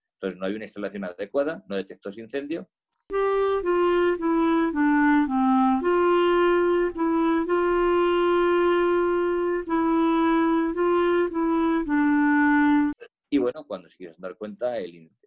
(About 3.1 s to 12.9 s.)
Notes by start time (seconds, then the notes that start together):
3.10 G4
3.62 F4
4.18 E4
4.72 D4
5.26 C4
5.81 F4
6.95 E4
7.45 F4
9.67 E4
10.74 F4
11.30 E4
11.85 D4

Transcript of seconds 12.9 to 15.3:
y bueno, cuando se quiso dar cuenta, el,